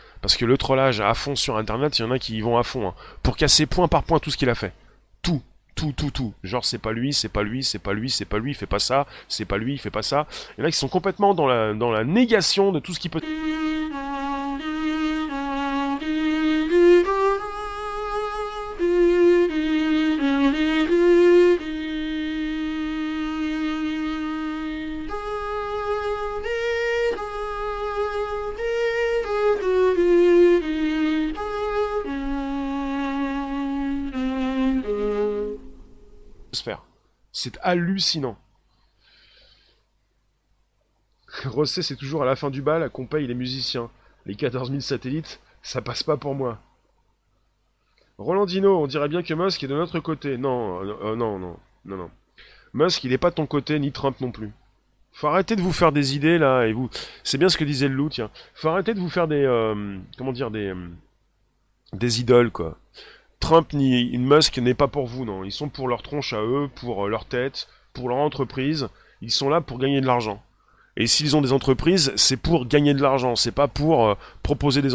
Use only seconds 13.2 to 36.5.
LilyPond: \new Staff \with { instrumentName = "viola" } { \time 4/4 \tempo 4 = 86 dis'4 cis'4 dis'4 cis'4 | dis'4 f'8 g'8 gis'2 | f'4 dis'4 cis'8 dis'8 f'4 | dis'1~ |
dis'4 gis'2 ais'4 | gis'2 ais'4 gis'8 fis'8 | f'4 dis'4 gis'4 cis'4~ | cis'2 c'4 gis4 | }